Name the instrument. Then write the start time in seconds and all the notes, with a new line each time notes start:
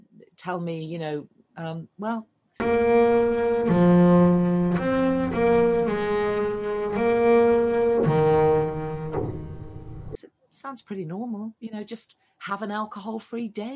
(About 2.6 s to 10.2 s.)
double bass
2.60 A#3
3.68 F3
4.78 C4
5.33 A#3
5.87 G#3
6.96 A#3
8.05 D#3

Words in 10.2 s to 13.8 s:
sounds pretty normal. You know, just have an alcohol free day.